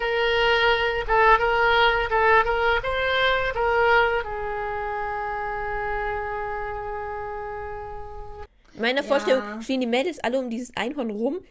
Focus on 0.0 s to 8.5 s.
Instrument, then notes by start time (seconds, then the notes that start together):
oboe
0.00 A#4
1.07 A4
1.39 A#4
2.10 A4
2.44 A#4
2.83 C5
3.54 A#4
4.24 G#4